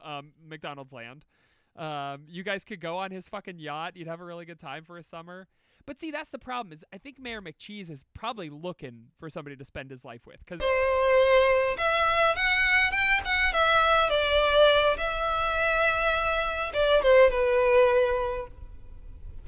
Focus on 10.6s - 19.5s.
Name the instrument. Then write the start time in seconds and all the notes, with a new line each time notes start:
violin
10.60 C5
11.77 E5
12.35 F#5
12.91 G5
13.25 F#5
13.53 E5
14.09 D5
14.97 E5
16.73 D5
17.02 C5
17.30 B4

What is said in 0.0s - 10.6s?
um, McDonald's land. Um, you guys could go on his fucking yacht. You'd have a really good time for a summer. But see, that's the problem. Is I think Mayor McCheese is probably looking for somebody to spend his life with because